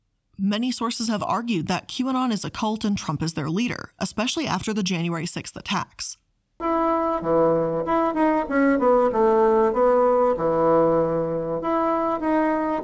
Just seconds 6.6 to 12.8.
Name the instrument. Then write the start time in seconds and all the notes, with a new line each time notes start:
bassoon
6.60 E4
7.21 E3
7.85 E4
8.14 D#4
8.49 C#4
8.78 B3
9.12 A3
9.72 B3
10.37 E3
11.61 E4
12.20 D#4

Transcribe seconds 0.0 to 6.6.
Many sources have argued that QAnon is a cult and Trump is their leader, especially after the January 6th attacks.